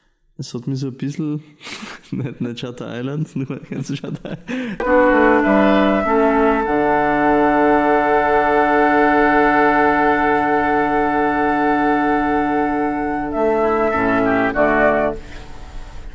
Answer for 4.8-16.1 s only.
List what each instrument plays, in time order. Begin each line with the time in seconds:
4.80 bassoon B3, clarinet D4, oboe F#4, flute B4
5.11 bassoon A3
5.42 bassoon G3, oboe B4, flute E5
6.03 bassoon A3, clarinet C#4, oboe A4
6.65 bassoon D3, clarinet D4, flute F#5
13.31 bassoon A3, flute E5
13.61 oboe E4
13.90 bassoon A2, clarinet C#4, oboe A4
14.25 oboe G4
14.53 bassoon D3, clarinet A3, oboe F#4, flute D5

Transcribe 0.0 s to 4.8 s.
es hat mich so ein bisschen, nicht, nicht Shutter Island, nur du Shutter Island?